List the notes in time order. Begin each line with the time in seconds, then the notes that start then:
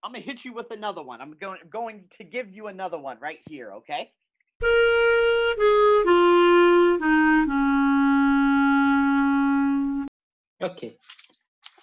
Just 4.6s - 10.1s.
4.62 A#4
5.57 G#4
6.05 F4
6.99 D#4
7.45 C#4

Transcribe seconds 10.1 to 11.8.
okay.